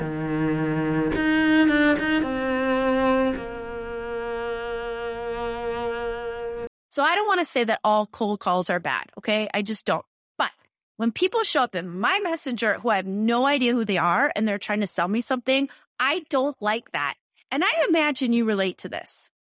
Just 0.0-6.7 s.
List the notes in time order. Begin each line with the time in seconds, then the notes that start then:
0.00 D#3
1.15 D#4
1.68 D4
1.98 D#4
2.22 C4
3.36 A#3